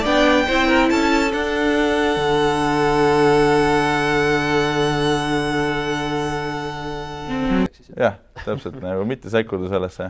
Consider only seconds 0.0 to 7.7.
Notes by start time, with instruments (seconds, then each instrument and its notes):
0.00 cello B3, viola D4, violin D5 G5
0.47 cello C4, viola E4, violin C5
0.67 violin A#4
0.89 cello C#4, violin A4 A5
1.31 viola D4, cello D4, violin F#5
2.16 cello D3
7.27 viola C4
7.49 cello F#3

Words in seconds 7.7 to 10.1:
jah, täpselt nagu mitte sekkuda sellesse.